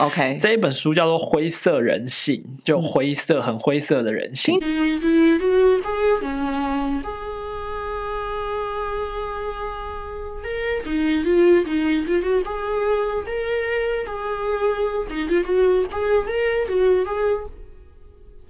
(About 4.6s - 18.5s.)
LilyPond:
\new Staff \with { instrumentName = "viola" } { \time 4/4 \tempo 4 = 149 dis'4 e'4 fis'4 gis'4 | cis'2 gis'2~ | gis'1~ | gis'2~ gis'8 ais'4 dis'8~ |
dis'8 f'4 dis'4 f'8 fis'8 gis'8~ | gis'4. ais'2 gis'8~ | gis'2 dis'8 f'8 fis'4 | gis'4 ais'4 fis'4 gis'4 | }